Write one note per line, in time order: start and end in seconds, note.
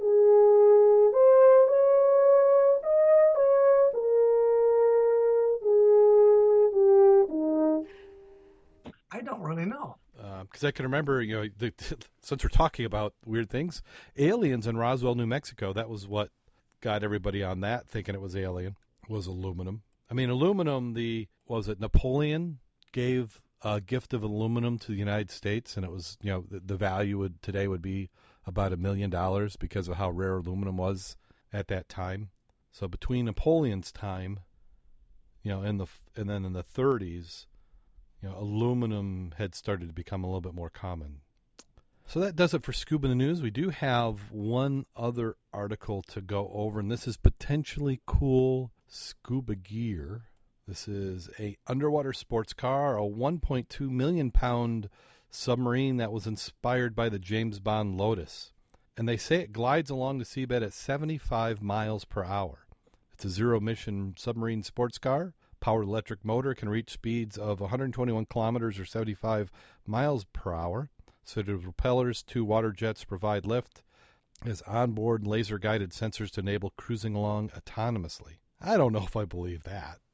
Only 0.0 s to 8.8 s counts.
0.00 1.12 G#4
1.12 1.67 C5
1.67 2.79 C#5
2.82 3.35 D#5
3.35 3.91 C#5
3.93 5.61 A#4
5.61 6.71 G#4
6.71 7.27 G4
7.28 7.84 D#4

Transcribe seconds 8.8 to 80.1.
I don't really know. Because I can remember, you know, the, since we're talking about weird things, aliens in Roswell, New Mexico. That was what got everybody on that thinking it was alien. Was aluminum. I mean, aluminum. The what was it Napoleon gave a gift of aluminum to the United States, and it was you know the, the value would today would be about a million dollars because of how rare aluminum was at that time. So between Napoleon's time, you know, and the and then in the 30s, you know, aluminum had started to become a little bit more common. So that does it for Scuba the News. We do have one other article to go over, and this is potentially cool scuba gear. This is a underwater sports car, a 1.2 million pound submarine that was inspired by the James Bond Lotus. And they say it glides along the seabed at 75 miles per hour. It's a zero emission submarine sports car. Powered electric motor can reach speeds of 121 kilometers or 75 miles per hour. So the propellers, two water jets provide lift. Has onboard laser guided sensors to enable cruising along autonomously. I don't know if I believe that.